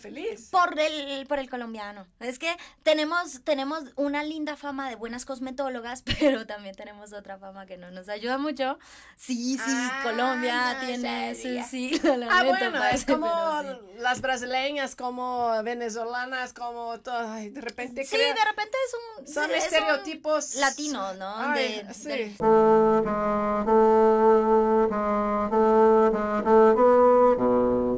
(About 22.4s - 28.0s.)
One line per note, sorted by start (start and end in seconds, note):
22.40 23.02 A3
23.04 23.65 G#3
23.65 24.89 A3
24.89 25.50 G#3
25.50 26.11 A3
26.12 26.43 G#3
26.44 26.74 A3
26.74 27.36 B3
27.37 27.97 B2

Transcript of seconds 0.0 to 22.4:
feliz? Por el, por el colombiano. Es que tenemos, tenemos una linda fama de buenas cosmetólogas, pero también tenemos otra fama que no nos ayuda mucho. Sí, sí, ah, Colombia tiene, sí, sí. ah, bueno, es como las brasileñas, como venezolanas, como todo, de repente. Sí, de repente es un... Son estereotipos. latinos, ¿no? sí.